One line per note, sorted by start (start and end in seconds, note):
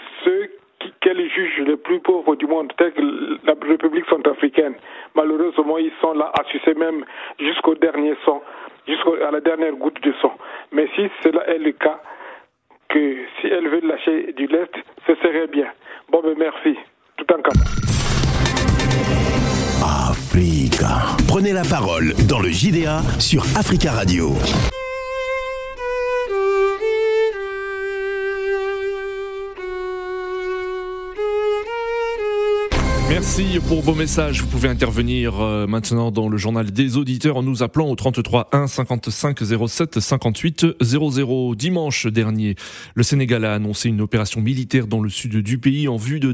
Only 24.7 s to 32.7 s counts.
24.71 25.76 C5
25.76 26.28 B4
26.28 26.79 G4
26.79 27.32 A4
27.32 29.56 G4
29.57 31.15 F#4
31.16 31.66 G#4
31.66 32.18 A#4
32.18 32.70 G#4